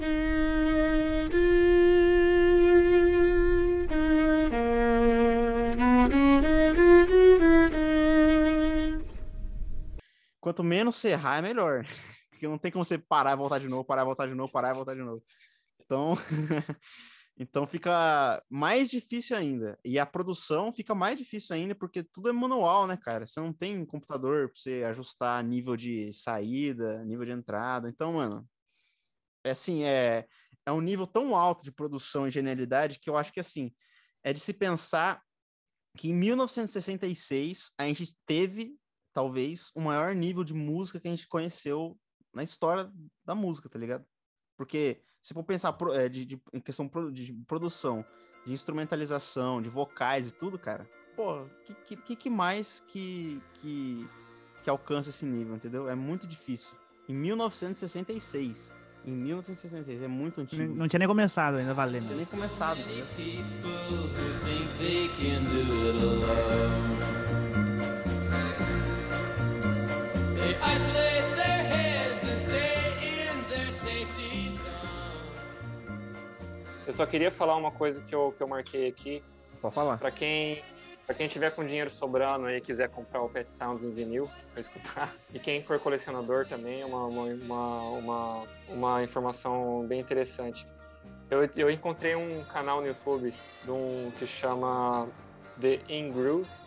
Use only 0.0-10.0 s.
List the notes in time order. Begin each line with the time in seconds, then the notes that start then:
0.00 D#4
1.32 F4
3.90 D#4
4.51 A#3
5.78 B3
6.10 C#4
6.42 D#4
6.75 F4
7.08 F#4
7.39 E4
7.71 D#4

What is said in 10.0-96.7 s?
Quanto menos você errar, é melhor. Porque não tem como você parar e voltar de novo, parar e voltar de novo, parar e voltar de novo. Então, então fica mais difícil ainda. E a produção fica mais difícil ainda porque tudo é manual, né, cara? Você não tem computador pra você ajustar nível de saída, nível de entrada. Então, mano, é assim, é, é um nível tão alto de produção e genialidade que eu acho que, assim, é de se pensar que em 1966 a gente teve, talvez, o maior nível de música que a gente conheceu na história da música, tá ligado? Porque se for pensar pro- é, de, de- em questão pro- de produção, de instrumentalização, de vocais e tudo, cara, pô, que, que, que- que mais que, que, que alcança esse nível, entendeu? É muito difícil. Em 1966. Em 1966, é muito antigo. Não, não tinha nem começado ainda, valendo. tinha nem começado, entendeu? Só queria falar uma coisa que eu, que eu marquei aqui. Pode falar. Pra quem, pra quem tiver com dinheiro sobrando aí e quiser comprar o Pet Sounds em vinil pra escutar. E quem for colecionador também, é uma, uma, uma, uma, informação bem interessante. Eu, eu encontrei um canal no YouTube de um que chama The In Groove.